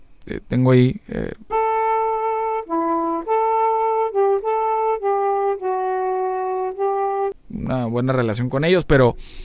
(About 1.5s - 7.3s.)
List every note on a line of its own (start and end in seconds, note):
1.50 2.64 A4
2.65 3.23 E4
3.26 4.11 A4
4.11 4.40 G4
4.42 4.98 A4
4.98 5.56 G4
5.57 6.73 F#4
6.73 7.32 G4